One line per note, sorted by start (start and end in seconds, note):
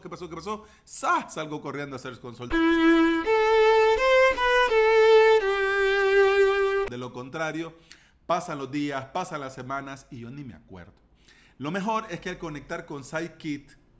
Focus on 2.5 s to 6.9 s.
2.51 3.25 E4
3.25 3.97 A4
3.97 4.33 C5
4.36 4.69 B4
4.69 5.40 A4
5.40 6.86 G4